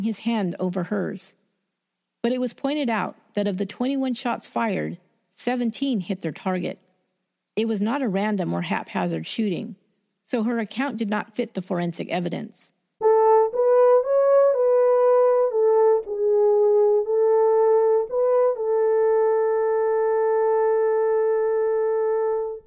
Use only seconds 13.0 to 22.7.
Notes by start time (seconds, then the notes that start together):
13.01 A4
13.53 B4
14.03 C#5
14.53 B4
15.51 A4
16.06 G#4
17.05 A4
18.09 B4
18.56 A4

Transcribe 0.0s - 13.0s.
his hand over hers. But it was pointed out that of the 21 shots fired, 17 hit their target. It was not a random or haphazard shooting, so her account did not fit the forensic evidence.